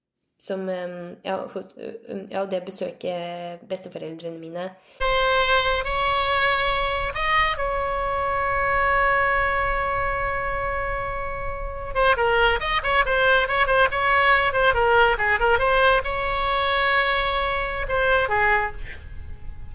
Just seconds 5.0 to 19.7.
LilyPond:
\new Staff \with { instrumentName = "oboe" } { \time 4/4 \tempo 4 = 140 c''2 cis''2~ | cis''4 dis''4 cis''2~ | cis''1~ | cis''1~ |
cis''16 c''8 ais'4 dis''8 cis''8 c''4 cis''16~ | cis''16 c''8 cis''4. c''8 ais'4 gis'16~ | gis'16 ais'8 c''4 cis''2~ cis''16~ | cis''2 c''4 gis'4 | }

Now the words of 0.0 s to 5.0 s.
som um, ja, hos, um, ja, det besøket besteforeldrene mine